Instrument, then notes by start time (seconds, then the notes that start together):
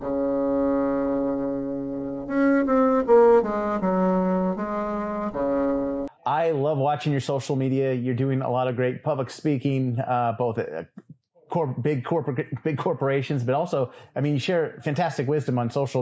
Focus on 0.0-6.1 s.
bassoon
0.00 C#3
2.27 C#4
2.65 C4
3.07 A#3
3.42 G#3
3.80 F#3
4.55 G#3
5.32 C#3